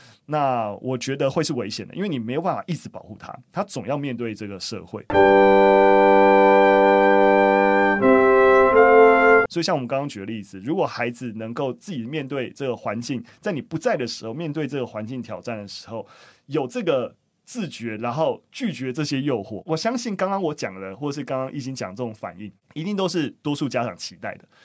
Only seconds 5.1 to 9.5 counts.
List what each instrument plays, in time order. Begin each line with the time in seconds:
5.10 tuba G3, trombone D4, horn B4, trumpet G5
7.98 trombone C4, tuba C4, horn G4, trumpet E5
8.72 tuba A3, horn A4, trumpet F5